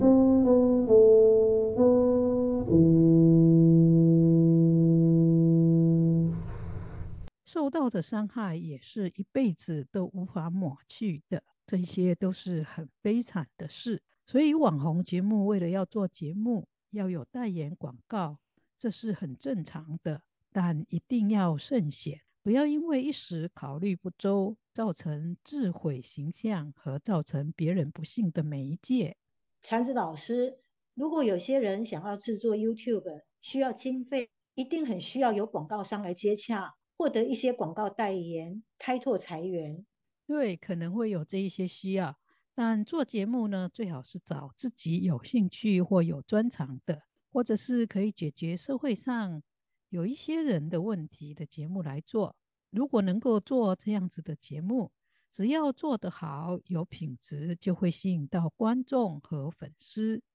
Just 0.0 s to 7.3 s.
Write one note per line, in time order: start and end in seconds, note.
0.00 0.44 C4
0.44 0.87 B3
0.87 1.76 A3
1.76 2.66 B3
2.69 6.28 E3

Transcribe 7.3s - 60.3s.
受到的伤害也是一辈子都无法抹去的，这些都是很悲惨的事。所以网红节目为了要做节目，要有代言广告，这是很正常的，但一定要慎选，不要因为一时考虑不周，造成自毁形象和造成别人不幸的媒介。禅子老师，如果有些人想要制作 YouTube，需要经费，一定很需要有广告商来接洽，获得一些广告代言，开拓财源。对，可能会有这一些需要，但做节目呢，最好是找自己有兴趣或有专长的，或者是可以解决社会上有一些人的问题的节目来做。如果能够做这样子的节目，只要做得好，有品质，就会吸引到观众和粉丝。